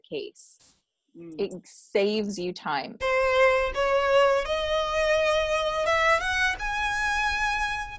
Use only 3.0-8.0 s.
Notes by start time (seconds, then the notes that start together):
3.01 C5
3.74 C#5
4.45 D#5
5.86 E5
6.19 F#5
6.59 G#5